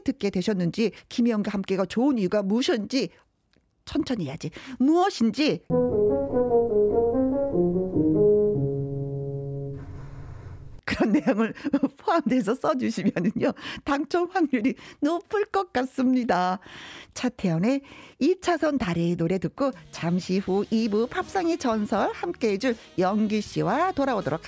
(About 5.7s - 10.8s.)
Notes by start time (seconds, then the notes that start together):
5.70 B3
5.91 G#3
6.09 C#4
6.33 B3
6.49 A#3
6.69 G#3
6.92 A#3
7.12 C4
7.31 C#4
7.53 F3
7.73 F#3
7.95 D#3
8.13 G#3
8.54 C#3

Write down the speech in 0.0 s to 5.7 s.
듣게 되셨는지, 김희영과 함께가 좋은 이유가 무엇인지 천천히 해야지. 무엇인지